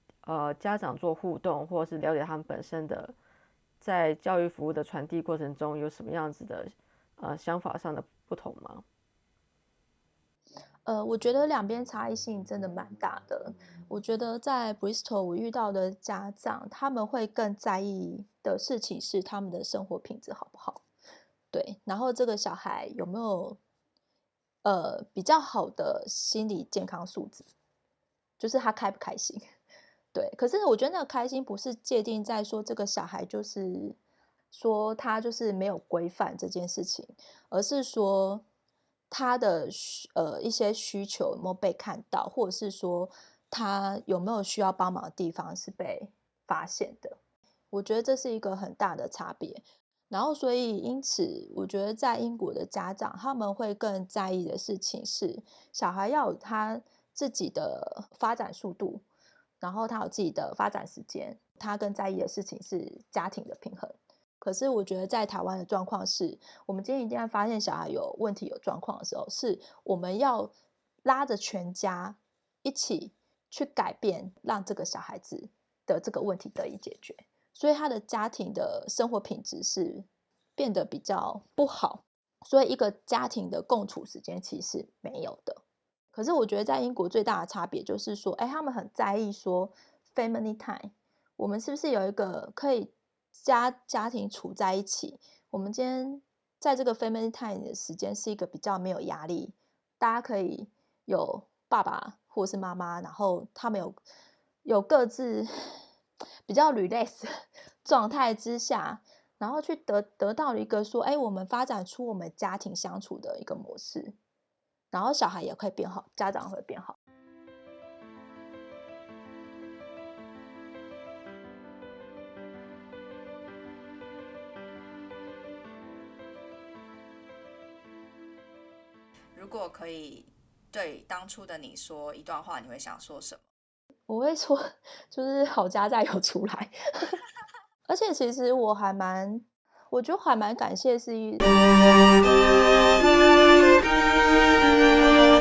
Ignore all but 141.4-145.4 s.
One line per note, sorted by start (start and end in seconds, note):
141.40 142.23 G3
141.40 142.99 G4
141.40 142.20 D5
141.40 142.22 A#5
142.22 143.00 C4
142.22 143.04 D#5
142.22 143.82 A5
142.99 143.80 D4
142.99 143.79 F4
142.99 143.61 D5
143.61 143.81 C5
143.81 144.61 D#4
143.81 145.02 A#4
143.81 145.41 G5
144.61 145.41 A#3
144.61 145.41 D4
145.02 145.41 D5